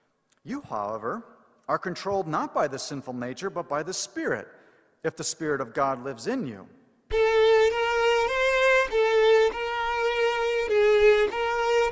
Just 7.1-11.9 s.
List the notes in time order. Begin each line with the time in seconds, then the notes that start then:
7.11 A4
7.71 A#4
8.27 C5
8.90 A4
9.52 A#4
10.68 G#4
11.31 A#4